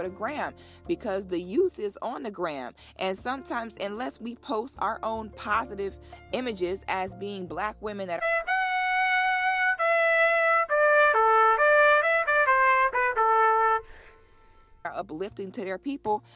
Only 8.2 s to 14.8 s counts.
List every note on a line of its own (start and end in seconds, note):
8.20 8.43 E5
8.47 9.77 F#5
9.77 10.68 E5
10.69 11.14 D5
11.14 11.57 A4
11.57 12.02 D5
12.02 12.25 E5
12.26 12.46 D5
12.46 12.91 C5
12.93 13.15 B4
13.16 13.83 A4